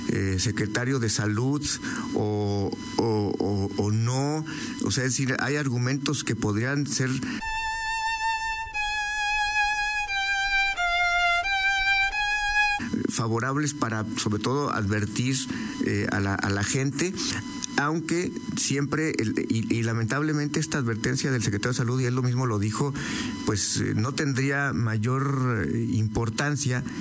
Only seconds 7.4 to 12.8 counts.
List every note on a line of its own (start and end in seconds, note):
7.40 8.73 A5
8.73 10.07 G#5
10.07 10.74 G5
10.76 11.43 F5
11.43 12.10 G5
12.11 12.79 G#5